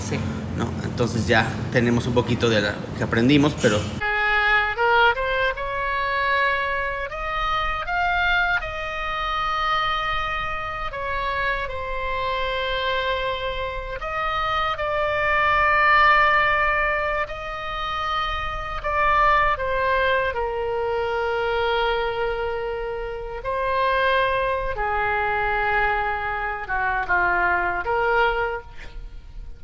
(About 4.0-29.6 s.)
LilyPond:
\new Staff \with { instrumentName = "oboe" } { \time 4/4 \tempo 4 = 78 gis'4 ais'8 c''8 cis''2 | dis''4 f''4 dis''2~ | dis''4 cis''4 c''2~ | c''4 dis''4 d''2~ |
d''4~ d''16 dis''2 d''8.~ | d''16 c''4 ais'2~ ais'8.~ | ais'4~ ais'16 c''4.~ c''16 gis'4~ | gis'4. fis'8 f'4 ais'4 | }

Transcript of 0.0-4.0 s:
Sí. ¿no? Entonces ya tenemos un poquito de lo que aprendimos, pero